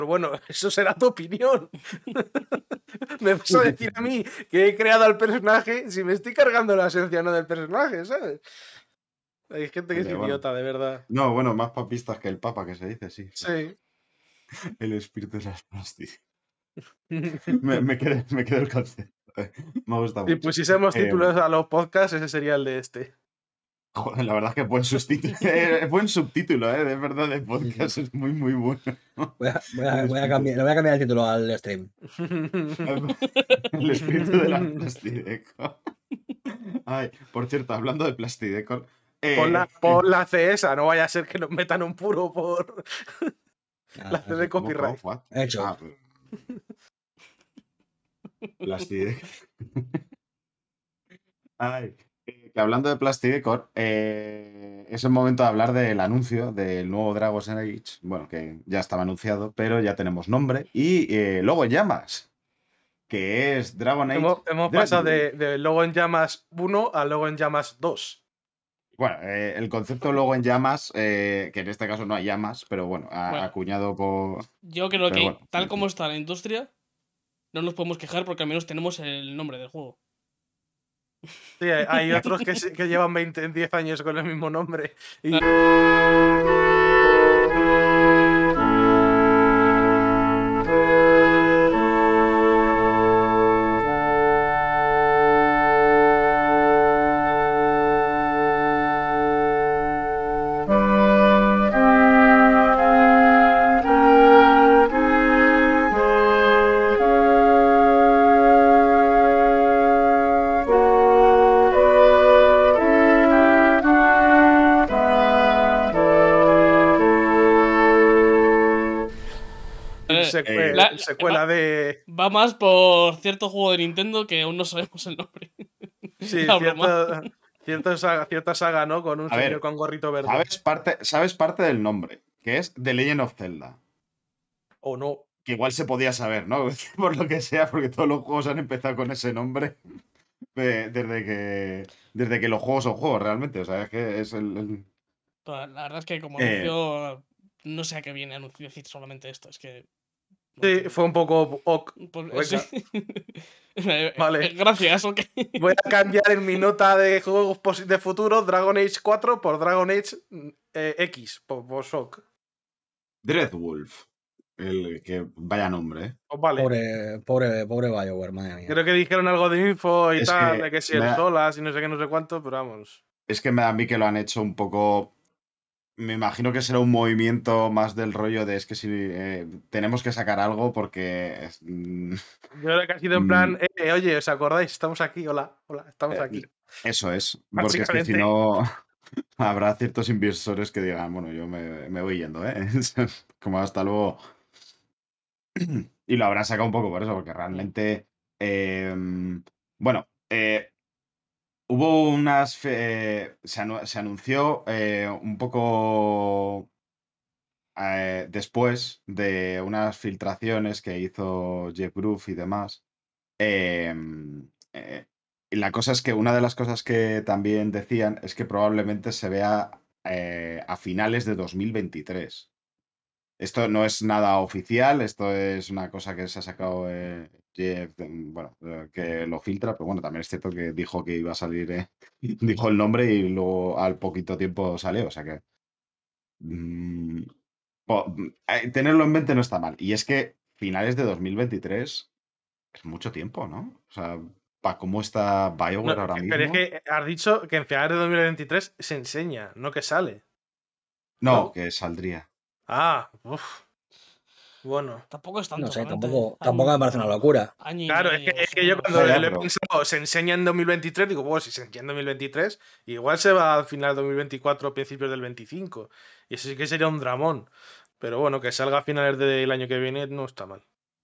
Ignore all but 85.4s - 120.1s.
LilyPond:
<<
  \new Staff \with { instrumentName = "flute" } { \time 4/4 \tempo 4 = 57 b'2. a'4~ | a'4 b'4 cis''2 | fis''1~ | fis''2~ fis''8 d''4 dis''8~ |
dis''8 f''4 g''4 gis''4.~ | gis''8 f''2.~ f''8 | fis''4 d''4 e''4 fis''4 | e''4 d''4 cis''2 | }
  \new Staff \with { instrumentName = "oboe" } { \time 4/4 gis'4 a'4 gis'4 e'4~ | e'4 gis'4 a'2~ | a'1~ | a'2~ a'8 b'4 g'8~ |
g'8 gis'4 ais'4 gis'4 c''8~ | c''8 cis''2.~ cis''8~ | cis''4 b'4 a'8 g'8 fis'4 | b'4 a'8 gis'8 a'2 | }
  \new Staff \with { instrumentName = "clarinet" } { \time 4/4 e'4 fis'4 e'4 cis'4~ | cis'4 e'2. | d'1~ | d'2.~ d'8 c'8~ |
c'4. cis'4 dis'4 gis'8~ | gis'1 | fis'2 e'4 d'4 | b4 e'2. | }
  \new Staff \with { instrumentName = "bassoon" } { \time 4/4 e4. dis8 e4 a,4~ | a,4 e4 a4 a,4 | d1~ | d2~ d8 g4 c'8~ |
c'4. ais4 c'4 gis8~ | gis8 cis'2.~ cis'8 | ais4 b4 cis'4 d'4 | gis4 e4 a2 | }
>>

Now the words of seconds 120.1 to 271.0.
ver, secue- eh, la- secuela de. Va más por cierto juego de Nintendo que aún no sabemos el nombre. Sí, La cierta, cierta, saga, cierta saga, ¿no? Con un A ver, señor con gorrito verde. ¿Sabes parte, sabes parte del nombre, que es The Legend of Zelda. O no. Que igual se podía saber, ¿no? Por lo que sea, porque todos los juegos han empezado con ese nombre de- desde, que, desde que los juegos son juegos, realmente. O sea, es que es el... la verdad es que como Eh. anuncio, no sé a qué viene anuncio decir solamente esto. Es que. no Sí, fue un poco. ok. Pues, sí. Eh, Vale. eh, Gracias, ok. Voy a cambiar en mi nota de juegos de futuro Dragon Age 4 por Dragon Age eh, X, por, por Shock. Dreadwolf. El que vaya nombre, ¿eh? Pues vale. Pobre, pobre, pobre BioWare, madre mía. Creo que dijeron algo de info y Es tal, que de que si me el da- solas y no sé qué, no sé cuánto, pero vamos. Es que me da a mí que lo han hecho un poco. Me imagino que será un movimiento más del rollo de es que si eh, tenemos que sacar algo porque. es- mm, Yo creo que ha sido en Mm. plan, eh, oye, ¿os acordáis? Estamos aquí, hola, hola, estamos Eh, aquí. Eso es. Porque es que si Básicamente. no. Habrá ciertos inversores que digan, bueno, yo me, me voy yendo, ¿eh? Como hasta luego. Y lo habrán sacado un poco por eso, porque realmente. eh, bueno, eh, hubo unas. eh, se, anu- se anunció eh, un poco. después de unas filtraciones que hizo Jeff Groove y demás. em, eh, y la cosa es que una de las cosas que también decían es que probablemente se vea eh, a finales de 2023. Esto no es nada oficial, esto es una cosa que se ha sacado eh, Jeff, bueno, eh, que lo filtra, pero bueno, también es cierto que dijo que iba a salir, dijo el nombre y luego al poquito tiempo salió, o sea que mm, mm, tenerlo en mente no está mal. Y es que finales de 2023 es mucho tiempo, ¿no? O sea, para cómo está BioWare No, ahora mismo. pero es que has dicho que en finales de 2023 se enseña, no que sale. No, ¿no? que saldría. Ah, uff. Bueno. Tampoco es tanto. No sé, tampoco, tampoco me parece una locura. año Claro, es que, medio, es que yo o cuando lo he pero- pensado, se enseña en 2023, digo, bueno, si se enseña en 2023, igual se va al final de 2024, principios del 25. Y eso sí que sería un dramón. Pero bueno, que salga a finales del año que viene no está mal.